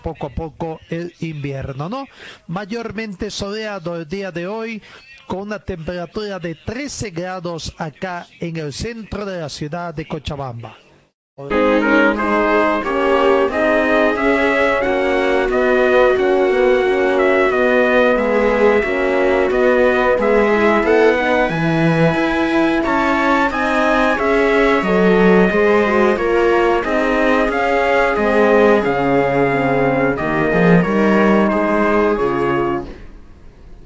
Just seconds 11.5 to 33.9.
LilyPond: <<
  \new Staff \with { instrumentName = "trumpet" } { \time 4/4 \tempo 4 = 90 gis'8 ais'8 c''4 cis''4 dis''4 | e''4 fis''4 dis''4 fis''4~ | fis''8 e''8 dis''4 e''2 | dis''4 e''4 fis''4 gis''4~ |
gis''4 a''4 gis''4 e''4 | dis''2 cis''4 dis''4 | f''4 dis''4 f''2 | dis''4 cis''4 c''4 cis''4 | }
  \new Staff \with { instrumentName = "viola" } { \time 4/4 dis'4 gis'4 g'4 gis'4~ | gis'4 fis'2.~ | fis'2 gis'4 fis'4~ | fis'4 gis'4 a'8 b'4.~ |
b'4 cis''4 dis''4 cis''4~ | cis''4 c''4 ais'4 gis'4~ | gis'1 | g'8 gis'8 ais'4 gis'2 | }
  \new Staff \with { instrumentName = "horn" } { \time 4/4 c'8 cis'8 dis'4 cis'4 dis'4 | cis'2 b4 cis'8 b8 | cis'4 b2 cis'4 | b4. e'4 dis'8 e'4~ |
e'2 dis'4 gis'4 | a'4 gis'8 fis'8 f'4 dis'4 | cis'4 c'4 cis'4 c'4 | ais4 dis'2 f'4 | }
  \new Staff \with { instrumentName = "cello" } { \time 4/4 gis2 ais4 c'4 | cis'4 ais4 b4 ais4~ | ais4 b4 gis4 ais4 | b4 gis4 b4 e4 |
e'4 cis'4 c'4 cis'4 | fis4 gis4 ais4 c'4 | cis'4 gis4 cis2 | dis8 f8 g4 gis4 cis4 | }
>>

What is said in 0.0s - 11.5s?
poco a poco el invierno, ¿no? Mayormente soleado el día de hoy, con una temperatura de 13 grados acá en el centro de la ciudad de Cochabamba. Por